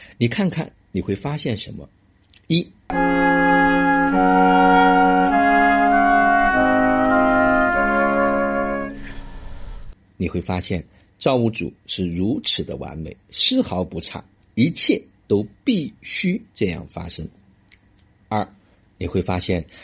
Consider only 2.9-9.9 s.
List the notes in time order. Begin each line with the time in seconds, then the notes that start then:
2.90 F3 C#4 G#4 G#5
4.10 F#3 A#4 F#5
5.30 G#3 G#4 F5
5.90 F#4
6.50 G#2 C4 D#5
7.08 F4
7.70 C#3 G#3 C#5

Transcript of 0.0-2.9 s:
你看看你会发现什么？一，